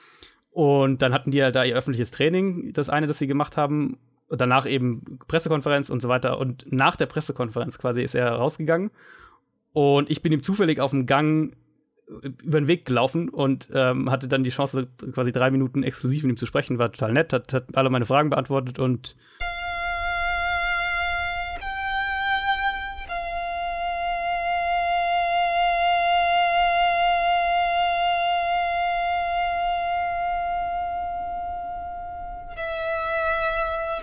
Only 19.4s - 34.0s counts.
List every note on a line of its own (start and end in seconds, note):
19.40 21.58 F5
21.61 23.07 G5
23.08 32.56 F5
32.56 34.02 E5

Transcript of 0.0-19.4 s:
Und dann hatten die halt da ihr öffentliches Training, das eine, das sie gemacht haben danach eben Pressekonferenz und so weiter. Und nach der Pressekonferenz quasi ist er rausgegangen. Und ich bin ihm zufällig auf dem Gang über den Weg gelaufen und ähm, hatte dann die Chance, quasi drei Minuten exklusiv mit ihm zu sprechen. War total nett, hat, hat alle meine Fragen beantwortet und